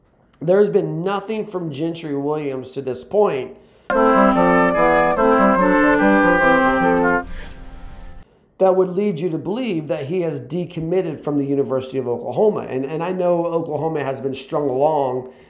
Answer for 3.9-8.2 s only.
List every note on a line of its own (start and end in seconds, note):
3.90 4.14 A3
3.90 4.75 C4
3.90 4.34 E4
3.90 4.31 C5
4.14 4.34 G3
4.34 4.74 F3
4.34 4.72 A4
4.34 5.16 D5
4.72 5.15 E3
4.72 5.16 B3
4.72 5.14 G#4
5.15 5.36 A3
5.15 5.59 C4
5.15 5.57 E4
5.15 5.98 C5
5.38 5.56 G3
5.56 5.76 F#3
5.56 6.40 D4
5.56 5.97 A4
5.81 6.00 D3
5.97 6.21 G3
5.97 7.01 G4
5.97 6.38 B4
6.23 6.39 F3
6.38 6.60 E3
6.38 7.23 C4
6.38 6.79 C5
6.63 6.79 C3
6.79 7.20 F3
6.79 7.23 A4
7.02 7.22 F4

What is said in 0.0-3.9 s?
there's been nothing from Gentry Williams to this point